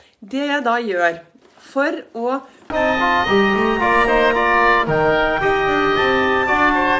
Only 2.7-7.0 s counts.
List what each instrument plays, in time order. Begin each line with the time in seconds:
2.70 double bass C4, trombone D#4, oboe D#5, clarinet A5
2.99 trombone F4
3.24 double bass G3, trombone G4, clarinet A#5
3.55 double bass A3
3.79 double bass A#3, trombone F4, oboe D5
4.07 trombone D#4, oboe C5
4.34 trombone F4, oboe D5
4.86 double bass D#3, trombone D#4, oboe A#4, clarinet G5
5.40 double bass D#4, trombone G4, oboe D#5
5.67 double bass D4
5.95 double bass C4, clarinet A5
6.46 double bass D4, trombone F#4, oboe D5
6.74 oboe C5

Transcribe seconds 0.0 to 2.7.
Det jeg da gjør for å